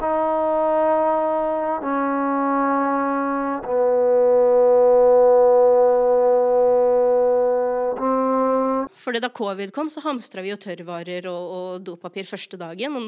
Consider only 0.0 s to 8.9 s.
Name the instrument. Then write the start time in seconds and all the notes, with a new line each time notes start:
trombone
0.00 D#4
1.81 C#4
3.64 B3
7.97 C4